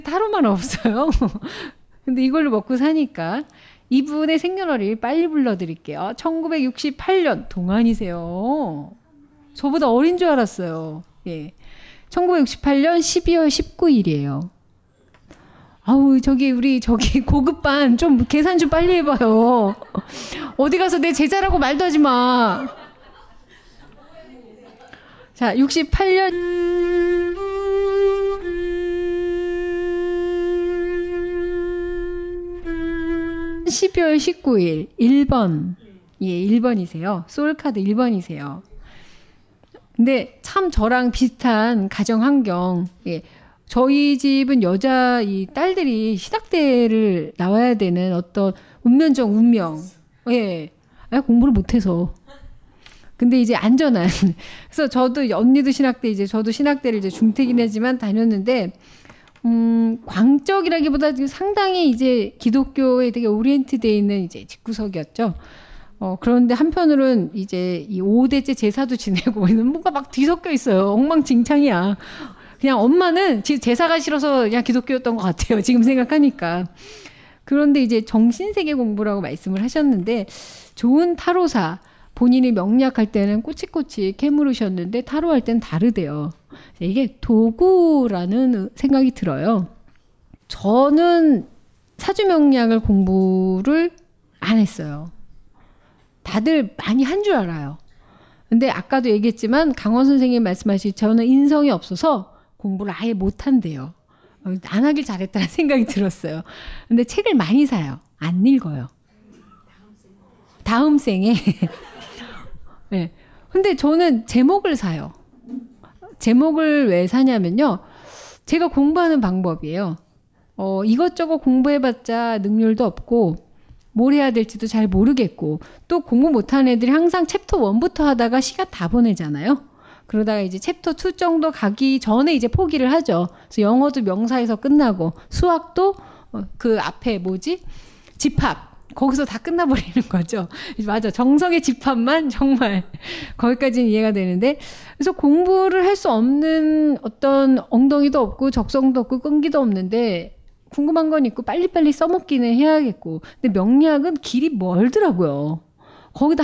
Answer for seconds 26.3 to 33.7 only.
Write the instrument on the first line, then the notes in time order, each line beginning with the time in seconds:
viola
26.30 F4
27.35 G4
28.41 F4
32.63 E4